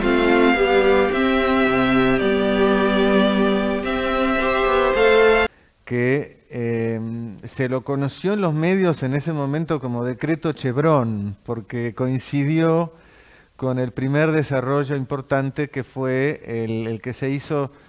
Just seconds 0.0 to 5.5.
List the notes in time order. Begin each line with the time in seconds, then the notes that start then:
0.00 A3 C4 F4 F5
0.54 G3 B3 G4
1.11 C4 E5
1.66 C3
2.18 G3 B3 D5
3.82 C4 E5
4.38 G4 C5
4.65 B3
4.94 A3 A4 F5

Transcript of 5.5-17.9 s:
que se lo conoció en los medios en ese momento como decreto Chevron, porque coincidió con el primer desarrollo importante que fue el, que se hizo